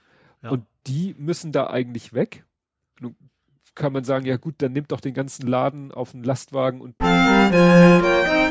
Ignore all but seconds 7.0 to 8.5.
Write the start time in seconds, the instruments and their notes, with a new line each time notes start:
7.00 cello F3, clarinet C4, horn A4, violin F5
7.23 cello G3, horn A#4
7.50 cello F3, clarinet F4, horn C5, violin G#5
8.00 cello A#3, horn C#5, violin G5
8.24 cello C4, clarinet D#4, horn D#5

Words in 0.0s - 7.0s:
Ja. Und die müssen da eigentlich weg. Nun kann man sagen, ja gut, dann nimmt doch den ganzen Laden auf den Lastwagen und